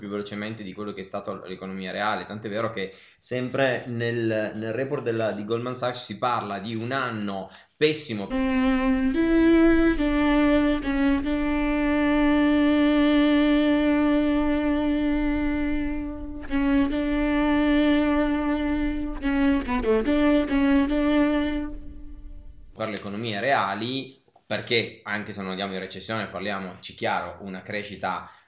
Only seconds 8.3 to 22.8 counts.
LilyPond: \new Staff \with { instrumentName = "viola" } { \time 4/4 \tempo 4 = 143 c'2 e'2 | d'2 cis'4 d'4~ | d'1~ | d'1~ |
d'2.~ d'8 cis'8~ | cis'8 d'2.~ d'8~ | d'2 cis'4 b8 a8 | d'4 cis'4 d'2 | }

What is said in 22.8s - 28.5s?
per le economie reali, perché anche se non andiamo in recessione parliamo, ci chiaro, una crescita